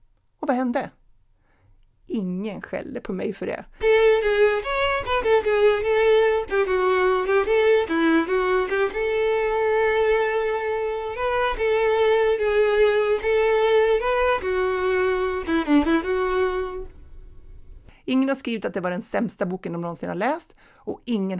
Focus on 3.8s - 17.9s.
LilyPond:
\new Staff \with { instrumentName = "violin" } { \time 4/4 \tempo 4 = 147 a'4 gis'4 cis''4 b'8 a'8 | gis'4 a'4. g'8 fis'4~ | fis'8 g'8 a'4 e'4 fis'4 | g'8 a'2.~ a'8~ |
a'2 b'4 a'4~ | a'4 gis'2 a'4~ | a'4 b'4 fis'2~ | fis'8 e'8 d'8 e'8 fis'2 | }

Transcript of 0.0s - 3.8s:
Och vad hände? Ingen skällde på mig för det.